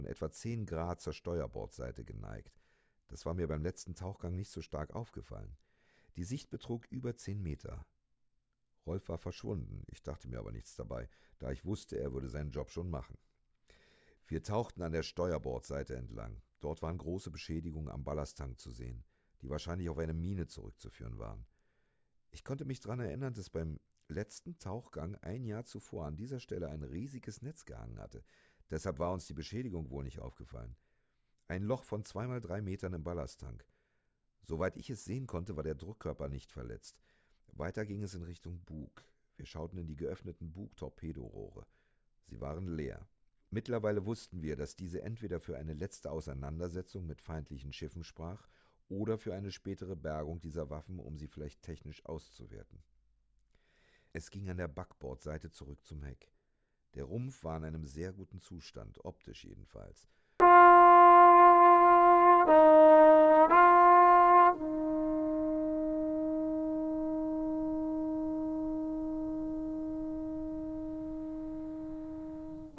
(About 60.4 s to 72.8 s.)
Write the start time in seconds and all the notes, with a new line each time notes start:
60.40 F4
62.47 D#4
63.49 F4
64.53 D#4